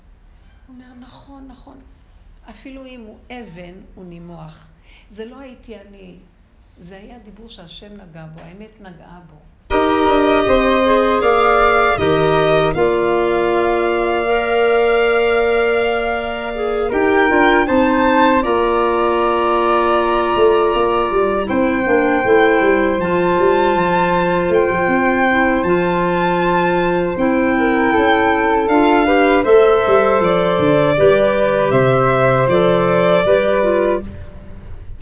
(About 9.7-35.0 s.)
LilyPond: <<
  \new Staff \with { instrumentName = "violin" } { \time 4/4 \tempo 4 = 79 dis''2 f''4 dis''4 | f''1~ | f''4. g''4 a''4 ais''8~ | ais''2.~ ais''8 g''8~ |
g''4. a''2 g''8~ | g''4 a''2 g''4~ | g''4 f''4 e''4 d''4~ | d''4 e''4 d''2 | }
  \new Staff \with { instrumentName = "flute" } { \time 4/4 ais'4 c''4 d''4 ais'4 | d''1~ | d''4. ais'4 c''4 d''8~ | d''2.~ d''8 c''8~ |
c''1~ | c''2.~ c''8 ais'8 | a'4. b'8 c''2 | b'4 c''2 b'4 | }
  \new Staff \with { instrumentName = "clarinet" } { \time 4/4 g'4. gis'4. g'4 | f'2 ais'2~ | ais'4 gis'8 g'8 f'8 dis'4 f'8~ | f'2.~ f'8 e'8 |
d'8 e'4 f'2~ f'8~ | f'8 e'8 f'2 e'4~ | e'4 f'8 g'8 a'2 | g'2 a'4 g'8 f'8 | }
  \new Staff \with { instrumentName = "tuba" } { \time 4/4 dis'8 d'8 c'4 ais4 dis4 | ais1~ | ais4. dis'8 d'8 c'4 ais8~ | ais2 a8 ais8 g8 c'8 |
ais8 a8 g8 f8 g8 f4 a16 f16 | c'4 f2 c'4 | cis'4 d'4 a8 g8 f8 d8 | g4 c4 f4 g4 | }
>>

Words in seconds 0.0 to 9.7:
אומר, נכון, נכון. אפילו אם הוא אבן, הוא נימוח. זה לא הייתי אני, זה היה דיבור שהשם נגע בו, האמת נגעה בו.